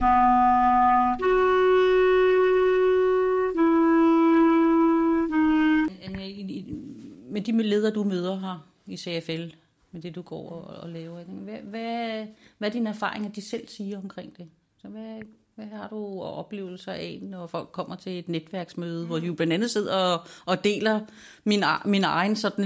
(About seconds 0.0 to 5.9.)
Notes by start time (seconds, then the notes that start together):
0.01 B3
1.19 F#4
3.53 E4
5.28 D#4